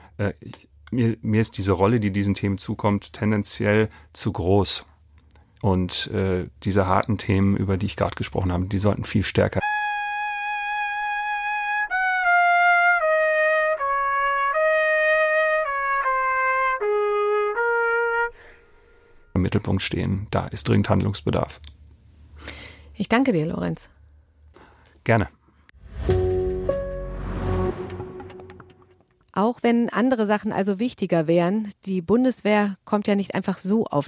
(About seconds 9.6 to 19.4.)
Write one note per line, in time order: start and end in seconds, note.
9.60 11.88 G#5
11.89 12.24 F#5
12.24 13.00 F5
13.00 13.76 D#5
13.78 14.53 C#5
14.53 15.64 D#5
15.64 16.02 C#5
16.04 16.80 C5
16.80 17.55 G#4
17.55 18.31 A#4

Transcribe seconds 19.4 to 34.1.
im Mittelpunkt stehen. Da ist dringend Handlungsbedarf. Ich danke dir, Lorenz. Gerne. Auch wenn andere Sachen also wichtiger wären, die Bundeswehr kommt ja nicht einfach so auf